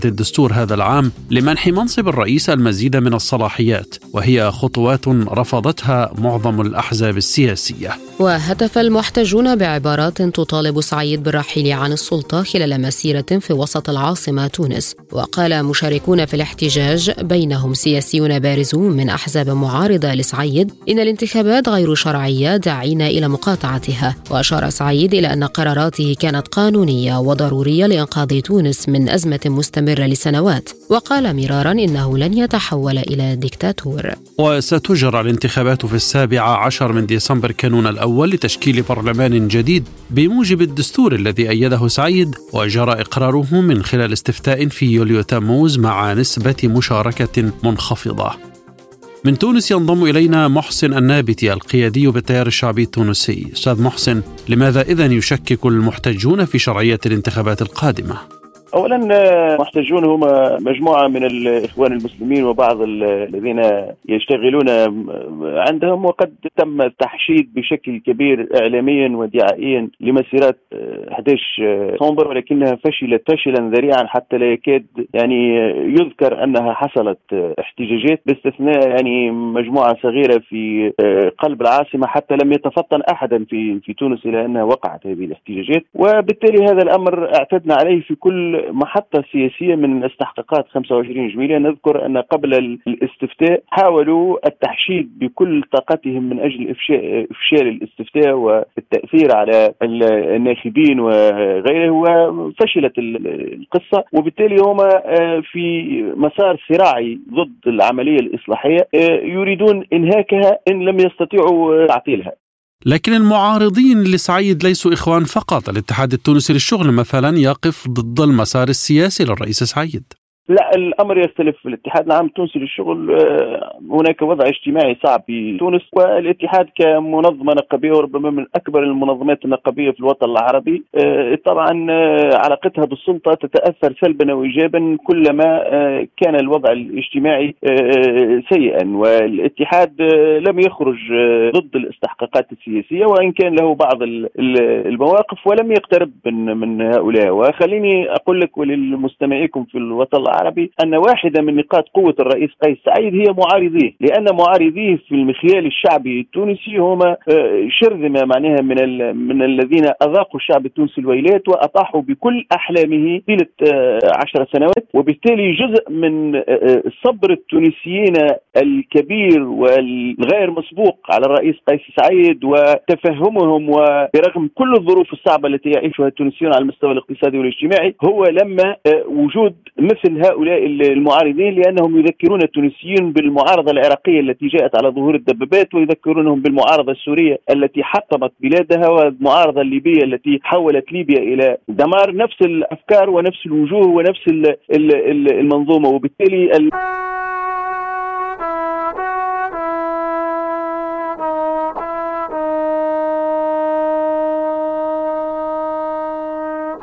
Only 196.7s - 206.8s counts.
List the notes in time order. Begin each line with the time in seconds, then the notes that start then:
196.72 F#4
198.39 E4
198.96 F#4
199.51 E4
201.18 D#4
201.79 E4
202.30 D#4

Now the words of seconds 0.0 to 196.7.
الدستور هذا العام لمنح منصب الرئيس المزيد من الصلاحيات. وهي خطوات رفضتها معظم الأحزاب السياسية. وهتف المحتجون بعبارات تطالب سعيد بالرحيل عن السلطة خلال مسيرة في وسط العاصمة تونس وقال مشاركون في الاحتجاج بينهم سياسيون بارزون من أحزاب معارضة لسعيد إن الانتخابات غير شرعية داعين إلى مقاطعتها. وأشار سعيد إلى أن قراراته كانت قانونية وضرورية لإنقاذ تونس من أزمة مستمرة لسنوات. وقال مرارا إنه لن يتحول إلى ديكتاتور. وستجرى الانتخابات في السابع عشر من ديسمبر كانون الأول لتشكيل برلمان جديد بموجب الدستور الذي أيده سعيد وجرى إقراره من خلال استفتاء في يوليو تموز مع نسبة مشاركة منخفضة. من تونس ينضم إلينا محسن النابتي القيادي بالتيار الشعبي التونسي. أستاذ محسن لماذا إذن يشكك المحتجون في شرعية الانتخابات القادمة؟ اولا محتجون هم مجموعة من الإخوان المسلمين وبعض الذين يشتغلون عندهم وقد تم التحشيد بشكل كبير اعلاميا ودعائيا لمسيرات 11 نوفمبر ولكنها فشلت فشلا ذريعا حتى لا يكاد يعني يذكر أنها حصلت احتجاجات باستثناء يعني مجموعة صغيرة في قلب العاصمة حتى لم يتفطن احدا في في تونس إلى أنها وقعت هذه الاحتجاجات. وبالتالي هذا الأمر اعتدنا عليه في كل محطة سياسية من استحقاقات 25 جويلية نذكر أن قبل الاستفتاء حاولوا التحشيد بكل طاقتهم من أجل إفشاء إفشال الاستفتاء والتأثير على الناخبين وغيره وفشلت القصة. وبالتالي هم في مسار صراعي ضد العملية الإصلاحية يريدون إنهاكها إن لم يستطيعوا تعطيلها. لكن المعارضين لسعيد ليسوا إخوان فقط. الاتحاد التونسي للشغل مثلا يقف ضد المسار السياسي للرئيس سعيد. لا الأمر يختلف. في الاتحاد العام التونسي للشغل هناك وضع اجتماعي صعب في تونس والاتحاد كمنظمة نقابية وربما من أكبر المنظمات النقابية في الوطن العربي طبعا علاقتها بالسلطة تتأثر سلبا أو ايجابا كلما كان الوضع الاجتماعي سيئا. والاتحاد لم يخرج ضد الاستحقاقات السياسية وإن كان له بعض المواقف ولم يقترب من هؤلاء. وخليني أقول لك وللمستمعيكم في الوطن العربي أن واحدة من نقاط قوة الرئيس قيس سعيد هي معارضيه لأن معارضيه في المخيال الشعبي التونسي هم شرذمة معناها من من الذين أذاقوا الشعب التونسي الويلات وأطاحوا بكل أحلامه طيلة عشر سنوات وبالتالي جزء من صبر التونسيين الكبير والغير مسبوق على الرئيس قيس سعيد وتفهمهم وبرغم كل الظروف الصعبة التي يعيشها التونسيون على المستوى الاقتصادي والاجتماعي هو لما وجود مثل هؤلاء المعارضين لأنهم يذكرون التونسيين بالمعارضة العراقية التي جاءت على ظهور الدبابات ويذكرونهم بالمعارضة السورية التي حطمت بلادها والمعارضة الليبية التي حولت ليبيا إلى دمار. نفس الأفكار ونفس الوجوه ونفس المنظومة. وبالتالي